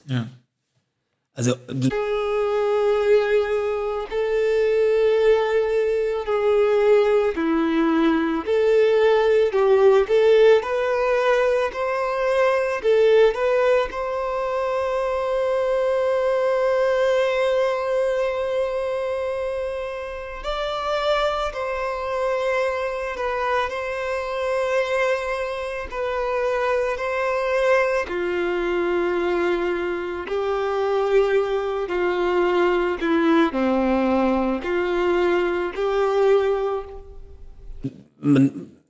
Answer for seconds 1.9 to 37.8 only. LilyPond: \new Staff \with { instrumentName = "violin" } { \time 4/4 \tempo 4 = 55 gis'2 a'2 | gis'4 e'4 a'4 g'8 a'8 | b'4 c''4 a'8 b'8 c''4~ | c''1~ |
c''4 d''4 c''4. b'8 | c''2 b'4 c''4 | f'2 g'4. f'8~ | f'8 e'8 c'4 f'4 g'4 | }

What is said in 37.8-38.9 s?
man,